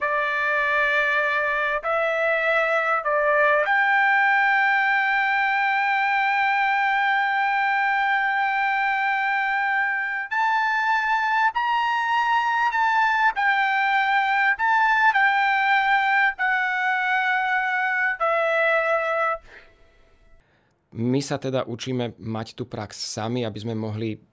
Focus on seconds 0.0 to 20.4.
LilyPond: \new Staff \with { instrumentName = "trumpet" } { \time 4/4 \tempo 4 = 99 d''2. e''4~ | e''4 d''4 g''2~ | g''1~ | g''1~ |
g''4 a''2 ais''4~ | ais''4 a''4 g''2 | a''4 g''2 fis''4~ | fis''2 e''2 | }